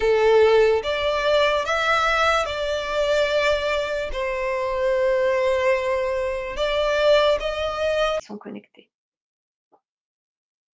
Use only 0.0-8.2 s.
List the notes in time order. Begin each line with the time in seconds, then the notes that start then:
0.00 A4
0.83 D5
1.65 E5
2.45 D5
4.12 C5
6.56 D5
7.40 D#5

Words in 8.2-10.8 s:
sont connectés.